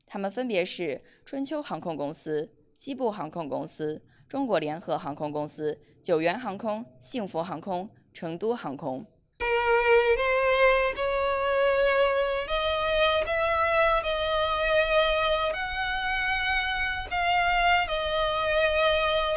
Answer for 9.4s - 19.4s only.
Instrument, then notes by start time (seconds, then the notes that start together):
violin
9.40 A#4
10.16 C5
10.96 C#5
12.47 D#5
13.26 E5
14.03 D#5
15.53 F#5
17.11 F5
17.87 D#5